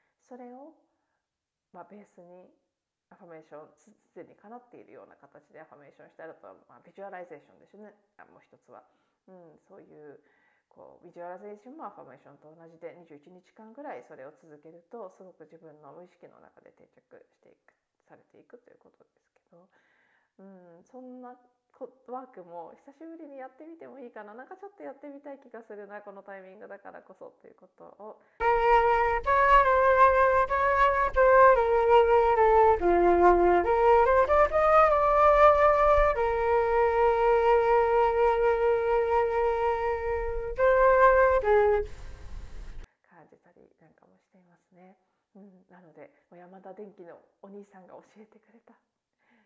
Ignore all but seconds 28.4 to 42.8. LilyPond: \new Staff \with { instrumentName = "flute" } { \time 4/4 \tempo 4 = 143 ais'2 cis''4 c''4~ | c''4 cis''4. c''4 ais'8~ | ais'4. a'4 f'4.~ | f'8 ais'4 c''8 d''8 dis''4 d''8~ |
d''2~ d''8 ais'4.~ | ais'1~ | ais'1~ | ais'4 c''2 gis'4 | }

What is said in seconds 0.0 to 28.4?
それをまあベースにアファメーションすでにかなっているような形でアファメーションしたらとは、まあ、ビジュアライゼーションですよね。もう一つは、うん、そういう こうビジュアライゼーションもアファメーションと同じで21日間ぐらいそれを続けるとすごく自分の無意識の中で定着していく されていくということですけど、うん、そんなワークも久しぶりにやってみてもいいかな。なんかちょっとやってみたい気がするなこのタイミングだからこそということを